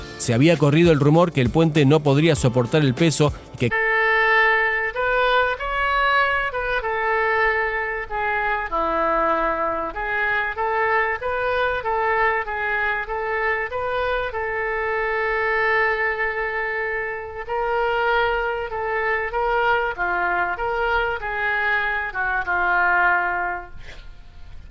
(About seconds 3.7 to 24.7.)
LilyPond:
\new Staff \with { instrumentName = "oboe" } { \time 4/4 \tempo 4 = 96 a'2 b'4 cis''4~ | cis''8 b'8 a'2 gis'4 | e'2 gis'4 a'4 | b'4 a'4 gis'4 a'4 |
b'4 a'2.~ | a'2 ais'2 | a'4 ais'4 f'4 ais'4 | gis'4. fis'8 f'2 | }